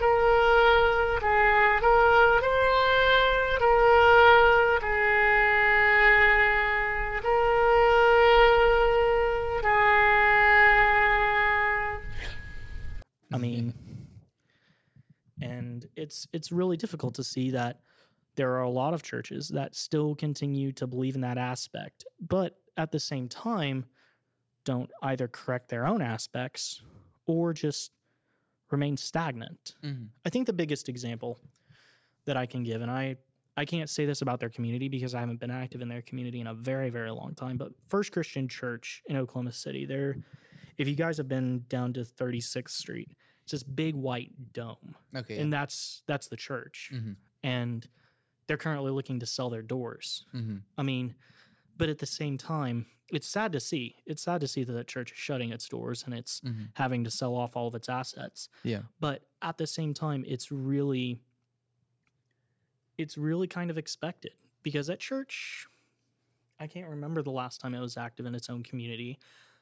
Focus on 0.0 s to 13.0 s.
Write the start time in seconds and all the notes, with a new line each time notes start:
0.00 A#4
1.21 G#4
1.82 A#4
2.41 C5
3.59 A#4
4.82 G#4
7.23 A#4
9.62 G#4